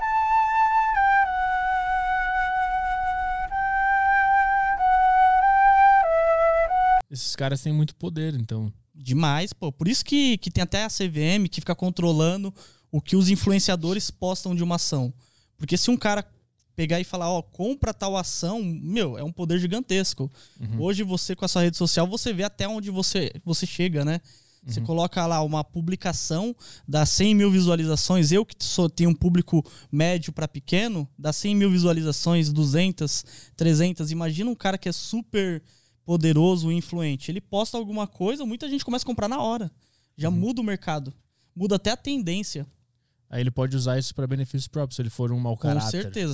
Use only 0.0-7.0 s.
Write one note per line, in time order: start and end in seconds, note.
0.00 0.95 A5
0.95 1.25 G5
1.25 3.48 F#5
3.49 4.77 G5
4.77 5.41 F#5
5.41 6.03 G5
6.03 6.66 E5
6.68 7.00 F#5